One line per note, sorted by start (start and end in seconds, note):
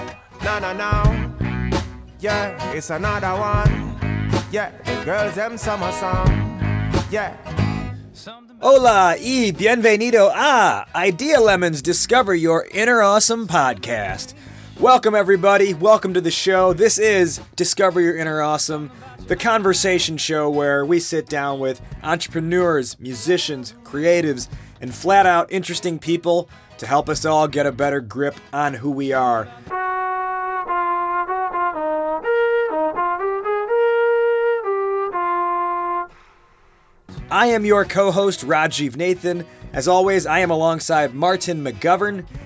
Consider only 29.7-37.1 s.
29.70 30.66 F#4
30.68 31.27 F4
31.27 31.51 F#4
31.53 31.74 F4
31.74 32.22 D#4
32.23 32.70 A#4
32.70 32.94 D#4
32.96 33.19 F4
33.19 33.43 G4
33.44 33.67 G#4
33.67 34.63 A#4
34.63 35.11 G4
35.12 36.08 F4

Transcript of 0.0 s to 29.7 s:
no, no, no. Yeah, it's another one. Yeah, the girls, them summer song. Yeah. Hola y bienvenido a Idea Lemons Discover Your Inner Awesome podcast. Welcome, everybody. Welcome to the show. This is Discover Your Inner Awesome, the conversation show where we sit down with entrepreneurs, musicians, creatives, and flat out interesting people to help us all get a better grip on who we are.